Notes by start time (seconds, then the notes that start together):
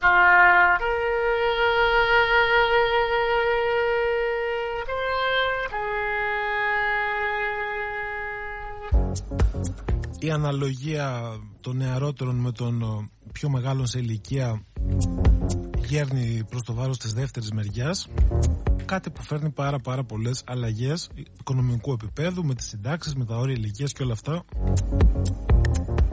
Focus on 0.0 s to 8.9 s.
0.01 F4
0.79 A#4
4.87 C5
5.71 G#4